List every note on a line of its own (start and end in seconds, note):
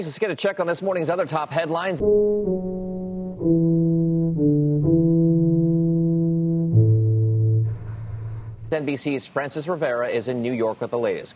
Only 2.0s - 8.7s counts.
2.00 2.44 G#3
2.44 3.39 F#3
3.41 4.35 E3
4.35 4.83 D3
4.84 6.72 E3
6.72 7.67 A2